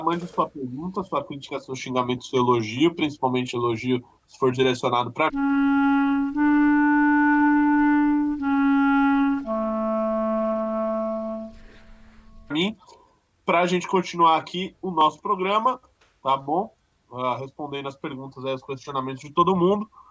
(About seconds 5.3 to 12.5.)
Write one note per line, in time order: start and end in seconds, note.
5.30 6.32 C#4
6.32 8.38 D4
8.38 9.41 C#4
9.43 11.50 A3